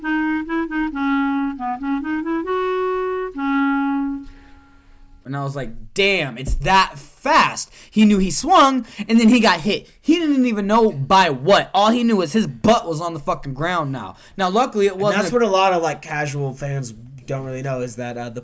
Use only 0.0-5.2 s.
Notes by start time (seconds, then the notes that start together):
0.00 D#4
0.45 E4
0.67 D#4
0.92 C#4
1.56 B3
1.78 C#4
2.01 D#4
2.22 E4
2.43 F#4
3.34 C#4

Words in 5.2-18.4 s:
And I was like, damn, it's that fast. He knew he swung and then he got hit. He didn't even know by what. All he knew was his butt was on the fucking ground now. Now, luckily, it wasn't. that's what a lot of like casual fans don't really know is that uh, the